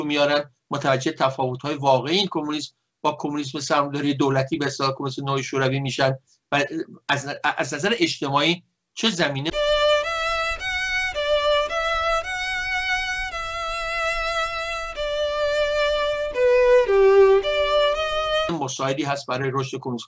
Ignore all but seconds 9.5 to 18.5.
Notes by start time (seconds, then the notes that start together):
9.52 D5
10.03 E5
10.59 F#5
11.14 D5
11.69 E5
12.23 F#5
13.31 E5
14.95 D5
16.34 B4
16.87 G4
17.43 D5
17.94 D#5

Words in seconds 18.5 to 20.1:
مساعدی هست برای رشد کمونیست